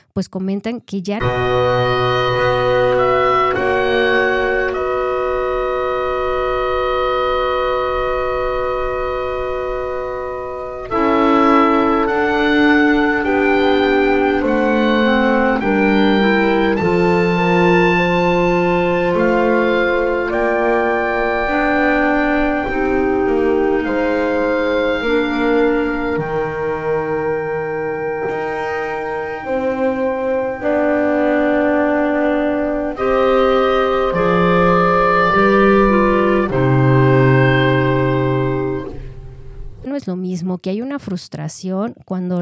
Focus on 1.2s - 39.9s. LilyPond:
<<
  \new Staff \with { instrumentName = "oboe" } { \time 4/4 \tempo 4 = 51 dis''4. e''8 fis''4 dis''4~ | dis''1~ | dis''16 e''4 fis''4 g''4 fis''8.~ | fis''16 g''4 a''2 f''8.~ |
f''16 g''2. f''8.~ | f''4~ f''16 g''2~ g''8.~ | g''2. dis''4 | d''2 c''2 | }
  \new Staff \with { instrumentName = "horn" } { \time 4/4 b'2 cis''4 b'4~ | b'1~ | b'16 a'2 g'4 c''8.~ | c''16 ais'4 a'8 ais'8 c''4.~ c''16~ |
c''16 d''2 g'4 c''8.~ | c''16 ais'2.~ ais'8. | c''4 d''2 c''4~ | c''4 b'4 g'2 | }
  \new Staff \with { instrumentName = "clarinet" } { \time 4/4 fis'1~ | fis'1~ | fis'16 e'4 d'2~ d'8 c'16~ | c'16 d'8 e'8 f'2~ f'8.~ |
f'4~ f'16 d'4 dis'4.~ dis'16~ | dis'16 d'4 dis'2~ dis'8.~ | dis'4 d'2 g'4 | gis'4 g'8 f'8 dis'2 | }
  \new Staff \with { instrumentName = "double bass" } { \time 4/4 b,4 b4 ais4 b4~ | b1~ | b16 cis'4 d'4 b4 a8.~ | a16 g4 f2 a8.~ |
a16 ais4 b4 c'8 ais8 gis8.~ | gis16 ais4 dis4.~ dis16 dis'4 | c'4 b2 c'4 | f4 g4 c2 | }
>>